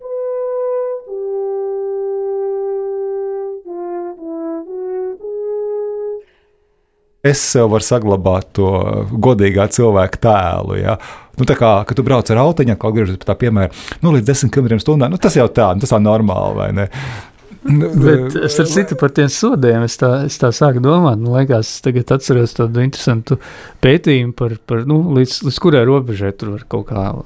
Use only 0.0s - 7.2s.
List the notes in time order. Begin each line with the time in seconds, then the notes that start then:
0.00 B4
1.07 G4
3.64 F4
4.17 E4
4.66 F#4
5.19 G#4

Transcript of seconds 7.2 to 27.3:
Es sev varu saglabāt to godīgā cilvēka tēlu. Ja? Nu, tā kā, kad tu brauc ar autiņu, kā griežas pie tā piemēra, nu, līdz 10 km/h, nu, tas jau tā, nu, tas jau normāli, vai ne? Nu, Bet es ar citu par tiem sodiem, es tā, es tā sāku domāt, man liekas, es tagad atceros tādu interesantu pētījumu par, par nu, līdz, līdz kurai robežai tur var kaut kā